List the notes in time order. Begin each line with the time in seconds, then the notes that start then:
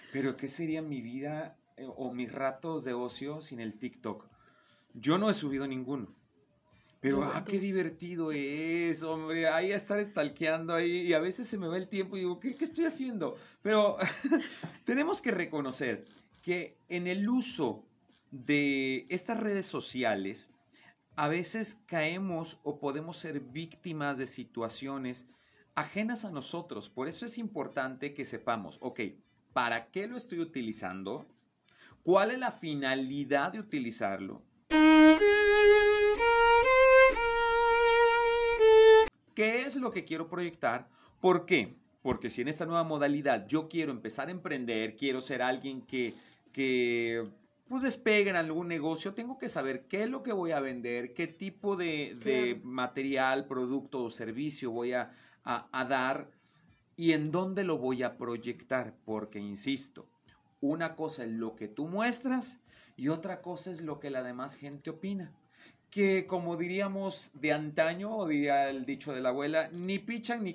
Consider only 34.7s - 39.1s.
34.71 D#4
35.19 G#4
36.18 A#4
36.63 C5
37.14 A#4
38.58 A4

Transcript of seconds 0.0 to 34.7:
Pero, ¿qué sería mi vida eh, o mis ratos de ocio sin el TikTok? Yo no he subido ninguno. Pero, ah, qué divertido es, hombre, ahí a estar stalkeando ahí y a veces se me va el tiempo y digo, ¿qué, qué estoy haciendo? Pero tenemos que reconocer que en el uso de estas redes sociales, a veces caemos o podemos ser víctimas de situaciones ajenas a nosotros. Por eso es importante que sepamos, ok, ¿para qué lo estoy utilizando? ¿Cuál es la finalidad de utilizarlo?